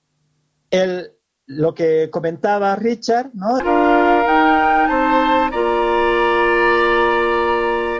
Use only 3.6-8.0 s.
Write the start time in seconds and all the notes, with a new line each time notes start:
3.60 D4 F4 A#4 F5
4.25 D#4 G5
4.86 C4 C5 A5
5.50 A#3 F4 D5 A#5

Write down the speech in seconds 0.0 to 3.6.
El, lo que comentaba Richard, ¿no?